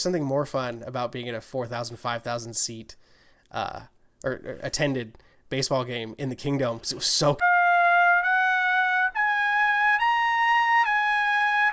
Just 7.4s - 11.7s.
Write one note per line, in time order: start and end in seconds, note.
7.40 8.23 F5
8.23 9.10 F#5
9.14 9.99 G#5
9.99 10.85 A#5
10.85 11.72 G#5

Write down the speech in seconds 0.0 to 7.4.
something more fun about being in a 4,000, 5,000 seat uh, or, or attended baseball game in the Kingdome because it was so